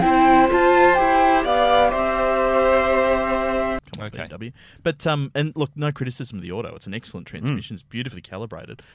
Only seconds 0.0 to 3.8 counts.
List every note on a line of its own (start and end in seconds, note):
0.00 0.49 C4
0.00 0.48 E4
0.00 1.44 C5
0.00 0.47 G5
0.48 0.95 F4
0.48 0.99 F4
0.48 0.94 A5
0.94 1.45 E4
0.94 3.79 G4
0.94 1.41 G5
1.44 1.92 B3
1.44 1.90 D5
1.44 1.90 F5
1.90 3.79 C4
1.90 3.79 C5
1.90 3.79 E5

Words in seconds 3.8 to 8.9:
Come on, okay. BMW. But um, and look, no criticism of the auto. It's an excellent transmission. It's beautifully calibrated.